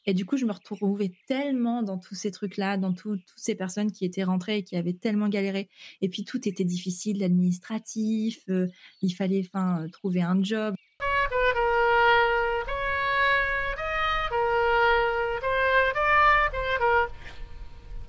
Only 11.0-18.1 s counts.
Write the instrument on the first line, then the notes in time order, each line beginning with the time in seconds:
oboe
11.00 C#5
11.30 B4
11.54 A#4
12.67 C#5
13.76 D#5
14.30 A#4
15.41 C5
15.94 D5
16.52 C5
16.79 A#4